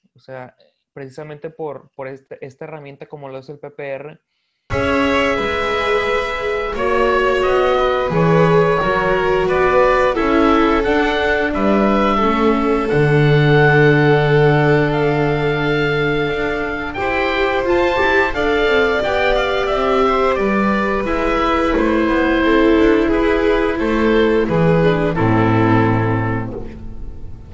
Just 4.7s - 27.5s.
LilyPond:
<<
  \new Staff \with { instrumentName = "oboe" } { \time 4/4 \tempo 4 = 88 e''2. cis''4 | dis''4 cis''2 d''4 | e''4 fis''4 e''2 | fis''2. f''4~ |
f''2 g''4 a''4 | f''4 g''8 f''8 e''4 d''4 | e''4 c''2 b'4 | c''4 b'4 a'2 | }
  \new Staff \with { instrumentName = "violin" } { \time 4/4 cis''4 b'2 cis''4~ | cis''8 b'4. ais'4 b'4 | a'2 b'4 a'4~ | a'1~ |
a'2 c''2 | d''2~ d''8 c''8 b'4~ | b'2 a'4 gis'4 | a'4 gis'4 e'2 | }
  \new Staff \with { instrumentName = "viola" } { \time 4/4 gis'2. fis'4~ | fis'4 gis'4 fis'2 | e'4 d'2 cis'4 | d'1~ |
d'2 g'4 f'8 g'8 | a'4 g'2. | e'1~ | e'4. d'8 c'2 | }
  \new Staff \with { instrumentName = "double bass" } { \time 4/4 cis'4 gis2 ais4 | b4 e4 fis4 b4 | cis'4 d'4 g4 a4 | d1~ |
d4 d'4 e'4 f'8 e'8 | d'8 c'8 b4 c'4 g4 | gis4 a8 b8 c'8 d'8 e'4 | a4 e4 a,2 | }
>>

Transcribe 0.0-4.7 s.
O sea, precisamente por, por este, esta herramienta como lo es el PPR,